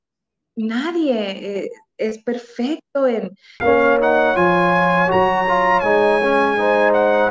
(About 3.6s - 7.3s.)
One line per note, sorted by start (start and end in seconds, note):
3.60 4.36 A#3
3.60 4.00 C#4
3.60 6.58 C#5
3.60 3.97 F5
4.00 4.35 D#4
4.00 4.36 F#5
4.35 5.10 F3
4.35 5.07 F4
4.35 5.10 G#5
5.07 5.82 F#3
5.07 5.44 F#4
5.07 5.80 A#5
5.47 5.84 F4
5.80 7.30 G#3
5.80 6.21 D#4
5.80 6.91 G#5
6.22 6.57 C#4
6.57 7.30 D#4
6.57 7.30 C5
6.93 7.30 F#5